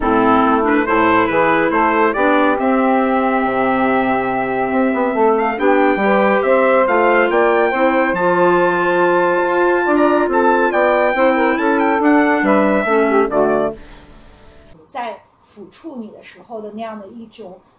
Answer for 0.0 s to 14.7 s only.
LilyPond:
<<
  \new Staff \with { instrumentName = "trumpet" } { \time 4/4 \tempo 4 = 140 a'4. b'8 c''4 b'4 | c''4 d''4 e''2~ | e''1~ | e''8 f''8 g''2 e''4 |
f''4 g''2 a''4~ | a''2.~ a''16 ais''8. | a''4 g''2 a''8 g''8 | fis''4 e''2 d''4 | }
  \new Staff \with { instrumentName = "saxophone" } { \time 4/4 e'2 a'4 gis'4 | a'4 g'2.~ | g'1 | a'4 g'4 b'4 c''4~ |
c''4 d''4 c''2~ | c''2. d''4 | a'4 d''4 c''8 ais'8 a'4~ | a'4 b'4 a'8 g'8 fis'4 | }
  \new Staff \with { instrumentName = "clarinet" } { \time 4/4 c'4. d'8 e'2~ | e'4 d'4 c'2~ | c'1~ | c'4 d'4 g'2 |
f'2 e'4 f'4~ | f'1~ | f'2 e'2 | d'2 cis'4 a4 | }
  \new Staff \with { instrumentName = "bassoon" } { \time 4/4 a,4 a4 a,4 e4 | a4 b4 c'2 | c2. c'8 b8 | a4 b4 g4 c'4 |
a4 ais4 c'4 f4~ | f2 f'4 d'4 | c'4 b4 c'4 cis'4 | d'4 g4 a4 d4 | }
>>